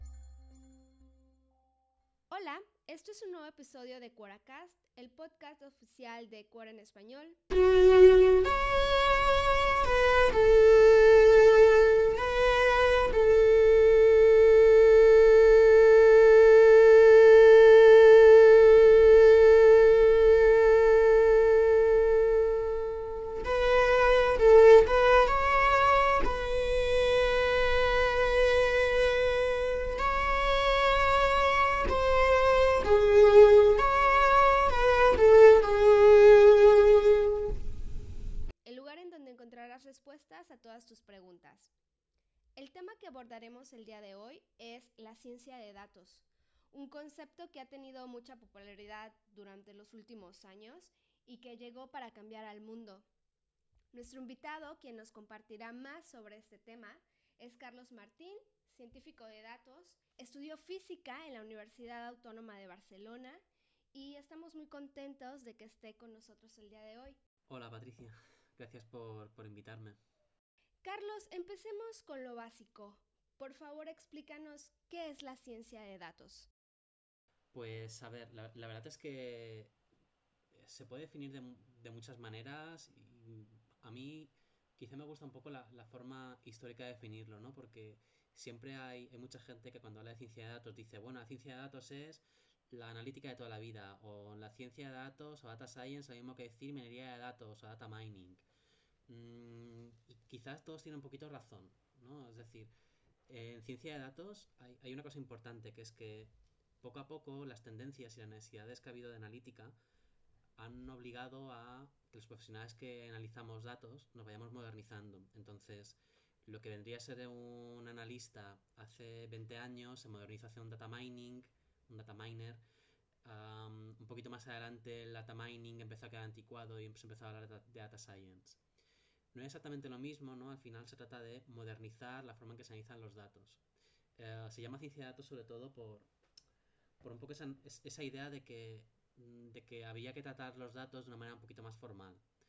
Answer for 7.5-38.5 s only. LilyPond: \new Staff \with { instrumentName = "viola" } { \time 4/4 \tempo 4 = 64 fis'4 cis''4. b'8 a'4~ | a'4 b'4 a'2~ | a'1~ | a'1~ |
a'4 b'4 a'8 b'8 cis''4 | b'1 | cis''2 c''4 gis'4 | cis''4 b'8 a'8 gis'2 | }